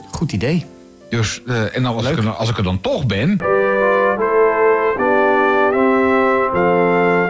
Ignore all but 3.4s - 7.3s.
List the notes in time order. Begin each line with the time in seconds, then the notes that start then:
3.40 G3 G4 B4 D5
3.79 F4
4.16 A3 E4 A4 C5
4.94 B3 D4 G4 D5
5.71 C4 E5
6.52 F3 A4 F5